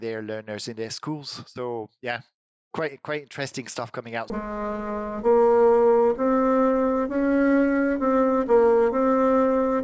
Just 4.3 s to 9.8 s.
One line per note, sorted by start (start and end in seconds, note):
4.30 5.22 G#3
5.22 6.14 A#3
6.17 7.08 C4
7.08 7.99 C#4
7.99 8.45 C4
8.47 8.91 A#3
8.91 9.83 C4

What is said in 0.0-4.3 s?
their learners in their schools. So yeah, quite quite interesting stuff coming out